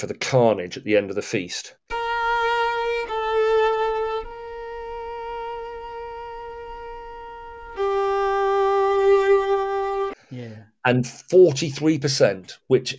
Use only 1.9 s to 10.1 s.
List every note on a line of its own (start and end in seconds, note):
1.90 3.06 A#4
3.08 4.23 A4
4.23 7.76 A#4
7.76 10.11 G4